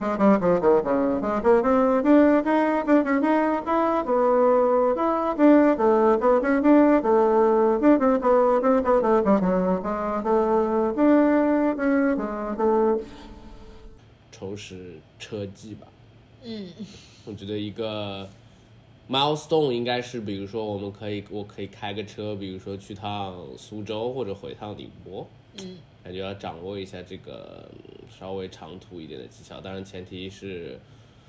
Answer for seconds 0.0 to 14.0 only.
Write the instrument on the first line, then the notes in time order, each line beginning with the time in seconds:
bassoon
0.01 G#3
0.18 G3
0.40 F3
0.61 D#3
0.83 C#3
1.21 G#3
1.43 A#3
1.62 C4
2.03 D4
2.44 D#4
2.86 D4
3.04 C#4
3.21 D#4
3.66 E4
4.05 B3
4.95 E4
5.37 D4
5.77 A3
6.20 B3
6.41 C#4
6.62 D4
7.02 A3
7.80 D4
7.99 C4
8.21 B3
8.61 C4
8.84 B3
9.01 A3
9.25 G3
9.40 F#3
9.82 G#3
10.23 A3
10.95 D4
11.76 C#4
12.17 G#3
12.56 A3